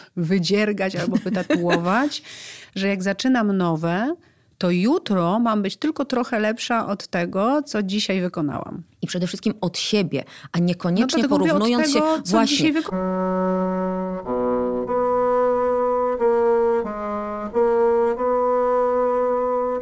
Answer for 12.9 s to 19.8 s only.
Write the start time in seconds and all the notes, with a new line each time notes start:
12.90 F#3
14.23 B2
14.86 B3
16.18 A#3
16.83 G#3
17.52 A#3
18.16 B3